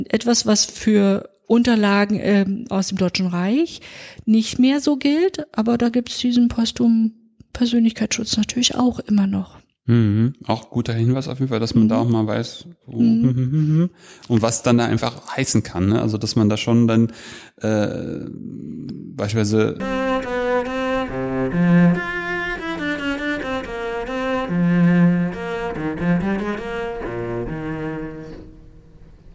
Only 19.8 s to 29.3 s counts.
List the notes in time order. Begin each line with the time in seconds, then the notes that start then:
19.80 C4
20.23 B3
20.65 C4
21.09 C3
21.52 F3
21.95 F4
22.59 E4
22.78 D4
22.99 C#4
23.18 D4
23.42 C4
23.65 A#3
24.06 C4
24.48 F3
25.32 A#3
25.76 D#3
25.99 F3
26.21 G3
26.39 G#3
26.58 A#3
27.05 A#2
27.47 D#3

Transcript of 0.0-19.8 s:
etwas, was für Unterlagen ähm, aus dem Deutschen Reich nicht mehr so gilt, aber da gibt es diesen postum Persönlichkeitsschutz natürlich auch immer noch. Mhm. Auch guter Hinweis auf jeden Fall, dass man mhm. da auch mal weiß, wo, mhm. Hm, hm, hm, und was dann da einfach heißen kann. Ne? Also dass man da schon dann äh, beispielsweise